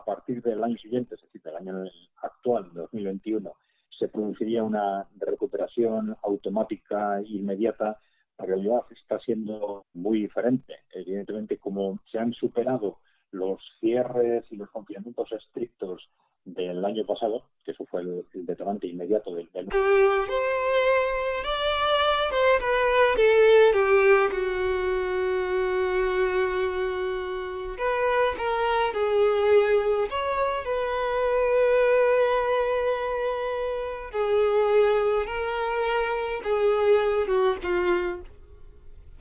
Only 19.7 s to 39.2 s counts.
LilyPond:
\new Staff \with { instrumentName = "violin" } { \time 4/4 \tempo 4 = 104 g'4 c''2 d''4~ | d''8 c''8 b'4 a'4 g'4 | fis'1~ | fis'2 b'4 ais'4 |
gis'2 cis''4 b'4~ | b'1~ | b'4 gis'2 ais'4~ | ais'4 gis'4. fis'8 f'4 | }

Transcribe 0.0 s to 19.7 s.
partir del año siguiente, es decir, del año actual, 2021, se produciría una recuperación automática e inmediata, la realidad está siendo muy diferente. Evidentemente, como se han superado los cierres y los confinamientos estrictos del año pasado, que eso fue el, detonante inmediato del, del